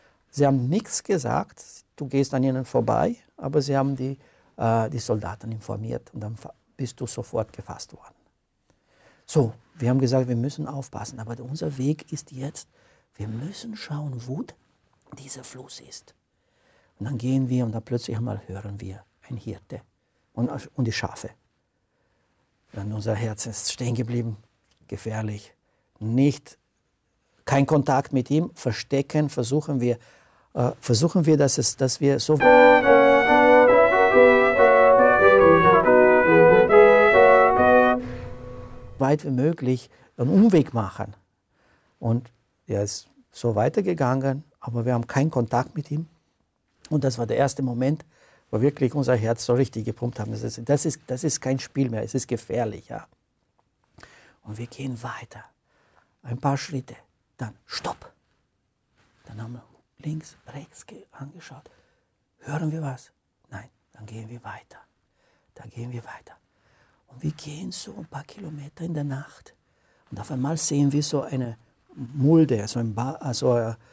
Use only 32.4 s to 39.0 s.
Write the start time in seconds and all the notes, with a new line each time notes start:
32.40 B3 D4 B4 G5
32.82 A#3 C#4 C#5 F#5
33.25 B3 D4 B4
33.67 C#4 E4 E5
33.91 F#4 A#4
34.10 B3 G4 B4
34.52 A#3 F#4 C#5
34.97 B3 D5
35.19 G3 G4 B4
35.39 E3 C#5
35.62 F#3 F#4 A#4
35.73 E4
35.83 B3 D#4 F#4 B4
36.24 E3 B3 G#4
36.48 F#3 A4
36.67 G#3 G#4 B4 E5
37.10 A#3 F#4 C#5
37.55 B3 B4 D#5